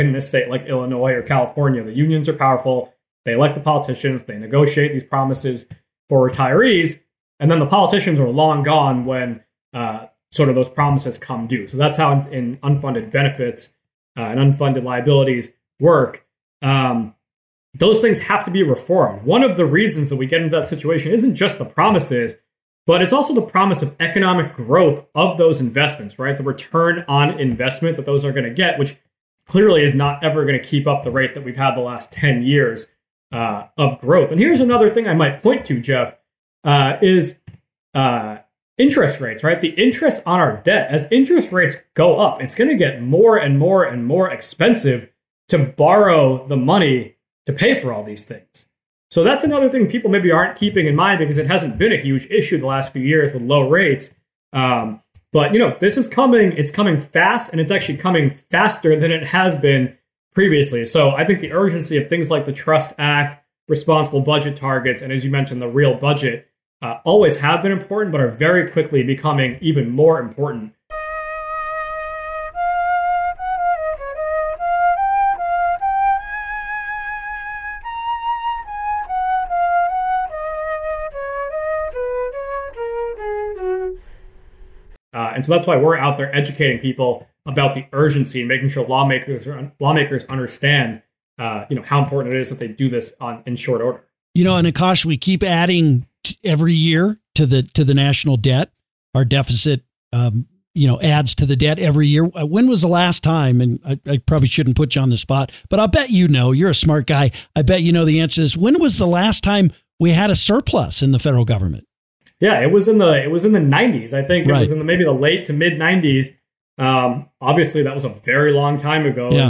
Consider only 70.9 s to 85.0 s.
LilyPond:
\new Staff \with { instrumentName = "flute" } { \time 4/4 \tempo 4 = 147 dis''1 | f''2 fis''8 f''8 dis''8 cis''8 | dis''4 f''4 g''4 f''4 | g''4 gis''2.~ |
gis''4 ais''2 gis''4 | fis''4 f''4 fis''4 dis''4~ | dis''4 cis''4 dis''4 b'4 | cis''4 ais'4 gis'4 fis'4 | }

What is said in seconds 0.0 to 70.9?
In a state like Illinois or California, the unions are powerful they elect the politicians, they negotiate these promises for retirees, and then the politicians are long gone when uh, sort of those promises come due. So that's how in, unfunded benefits uh, and unfunded liabilities work. Um, those things have to be reformed. One of the reasons that we get into that situation isn't just the promises, but it's also the promise of economic growth of those investments, right? The return on investment that those are going to get, which clearly is not ever going to keep up the rate that we've had the last 10 years uh, of growth. And here's another thing I might point to, Jeff, uh, is uh, interest rates, right? The interest on our debt, as interest rates go up, it's going to get more and more and more expensive to borrow the money to pay for all these things. So that's another thing people maybe aren't keeping in mind because it hasn't been a huge issue the last few years with low rates. Um, but you know, this is coming. It's coming fast, and it's actually coming faster than it has been previously. So I think the urgency of things like the Trust Act, responsible budget targets, and as you mentioned, the real budget uh, always have been important, but are very quickly becoming even more important.